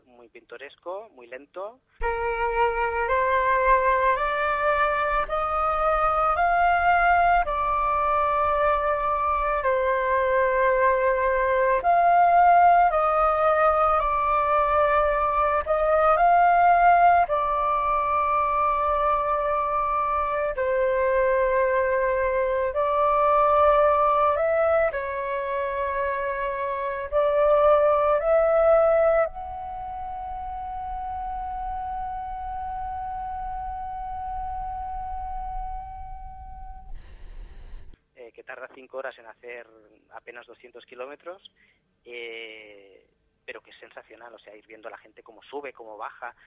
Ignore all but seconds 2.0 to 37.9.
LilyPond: \new Staff \with { instrumentName = "flute" } { \time 4/4 \tempo 4 = 55 ais'4 c''4 d''4 dis''4 | f''4 d''2 c''4~ | c''4 f''4 dis''4 d''4~ | d''8 dis''8 f''4 d''2~ |
d''4 c''2 d''4~ | d''8 e''8 cis''2 d''4 | e''4 fis''2.~ | fis''1 | }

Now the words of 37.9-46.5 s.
eh, que tarda cinco horas en hacer apenas 200 kilómetros eh, pero que es sensacional, o sea, ir viendo a la gente cómo sube, cómo baja,